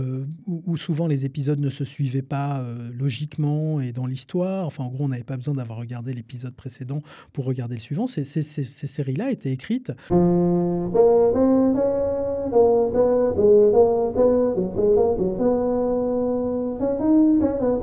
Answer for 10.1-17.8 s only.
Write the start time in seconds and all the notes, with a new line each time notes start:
10.10 F3
10.94 A#3
11.33 C4
11.74 C#4
12.51 A#3
12.94 B3
13.36 G#3
13.72 A#3
14.16 B3
14.55 F#3
14.76 G#3
14.96 A#3
15.18 F#3
15.38 B3
16.79 C#4
16.99 D#4
17.40 C#4
17.59 B3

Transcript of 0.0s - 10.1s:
où, souvent les épisodes ne se suivaient pas logiquement et dans l'histoire. Enfin, en gros, on n'avait pas besoin d'avoir regardé l'épisode précédent pour regarder le suivant. Ces, séries-là étaient écrites